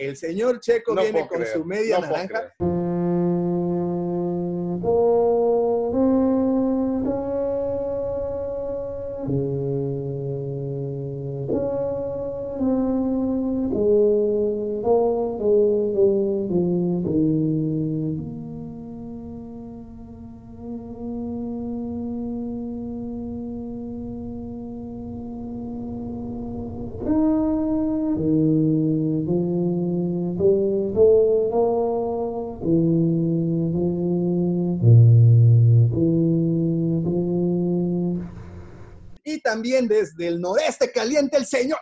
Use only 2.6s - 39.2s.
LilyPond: \new Staff \with { instrumentName = "tuba" } { \time 4/4 \tempo 4 = 54 f2 ais4 c'4 | cis'2 cis2 | cis'4 c'4 gis4 ais8 gis8 | g8 f8 dis4 ais2~ |
ais1~ | ais2 dis'4 dis4 | f4 g8 a8 ais4 e4 | f4 ais,4 e4 f4 | }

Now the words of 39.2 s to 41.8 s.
y también desde el noreste caliente el señor.